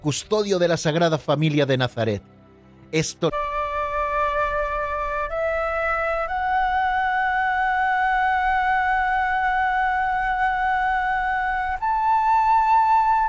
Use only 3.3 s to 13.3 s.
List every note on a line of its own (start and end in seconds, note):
3.30 5.29 D5
5.29 6.27 E5
6.27 11.77 F#5
11.80 13.29 A5